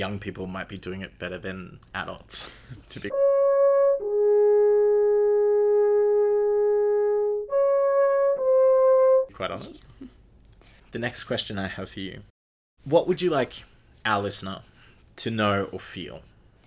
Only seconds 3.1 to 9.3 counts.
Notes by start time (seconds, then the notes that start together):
3.10 C#5
4.00 G#4
7.48 C#5
8.37 C5